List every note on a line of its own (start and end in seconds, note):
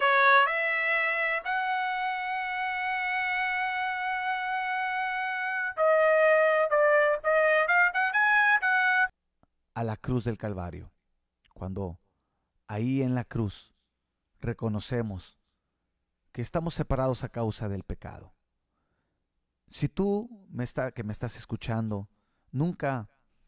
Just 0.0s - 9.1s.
0.00 0.46 C#5
0.46 1.42 E5
1.44 5.76 F#5
5.76 6.70 D#5
6.70 7.18 D5
7.23 7.67 D#5
7.67 7.91 F5
7.93 8.13 F#5
8.13 8.61 G#5
8.61 9.09 F#5